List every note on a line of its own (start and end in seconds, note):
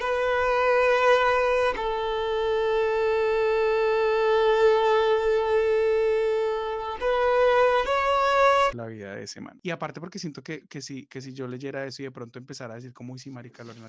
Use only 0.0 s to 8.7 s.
0.00 1.74 B4
1.76 6.98 A4
7.00 7.85 B4
7.85 8.72 C#5